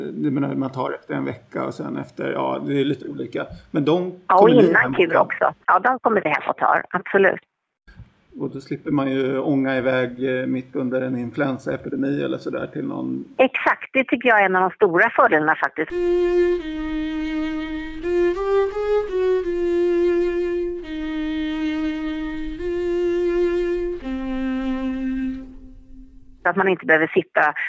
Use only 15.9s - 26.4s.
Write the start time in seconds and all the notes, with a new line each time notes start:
15.90 F4
16.59 D#4
18.03 F4
18.34 G4
18.72 G#4
19.08 F#4
19.43 F4
20.83 D#4
22.58 F4
24.01 C4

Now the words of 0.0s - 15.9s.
eh, man tar efter en vecka och sen efter, ja det är lite olika. Men de Ja, och innan kur också. Ja, de kommer vi hem och tar, absolut. Och då slipper man ju ånga iväg eh, mitt under en influensaepidemi eller sådär till någon... Exakt, det tycker jag är en av de stora fördelarna faktiskt.